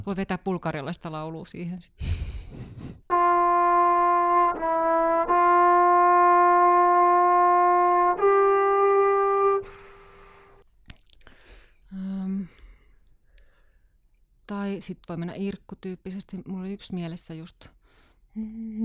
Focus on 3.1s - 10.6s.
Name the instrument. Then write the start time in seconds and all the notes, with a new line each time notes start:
trombone
3.10 F4
4.56 E4
5.28 F4
8.18 G4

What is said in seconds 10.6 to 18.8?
um, tai sitten voi mennä irkkutyyppisesti. Mulla oli yksi mielessä just